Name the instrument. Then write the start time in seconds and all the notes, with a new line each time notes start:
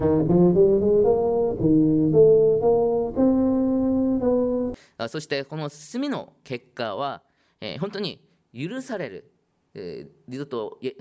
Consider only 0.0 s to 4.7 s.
tuba
0.00 D#3
0.28 F3
0.54 G3
0.80 G#3
1.04 A#3
1.60 D#3
2.12 A3
2.61 A#3
3.16 C4
4.20 B3